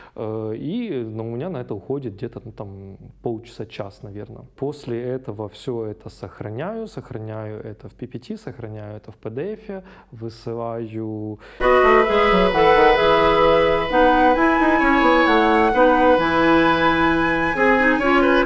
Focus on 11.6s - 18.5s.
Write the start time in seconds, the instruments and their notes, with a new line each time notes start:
11.60 bassoon B3, clarinet F#4, oboe B4, flute D#5
11.83 bassoon A3
12.04 bassoon G#3, clarinet G#4, flute E5
12.31 bassoon F#3
12.51 bassoon E3, clarinet A4, flute F#5
12.75 bassoon D#3
12.94 bassoon E3, clarinet G#4, flute E5
13.89 bassoon B3, clarinet D#4, flute F#5
14.34 clarinet E4, bassoon E4, flute G#5
14.60 bassoon D#4
14.79 bassoon C#4, oboe C#5
15.01 bassoon B3
15.26 bassoon A3, flute F#5
15.72 bassoon B3, clarinet D#4, oboe B4
16.17 bassoon E3, clarinet E4, flute G#5
17.54 bassoon C4, clarinet G#4, oboe G#4
17.78 clarinet D#4
17.98 bassoon C#4, clarinet F4, oboe C#5
18.22 oboe B4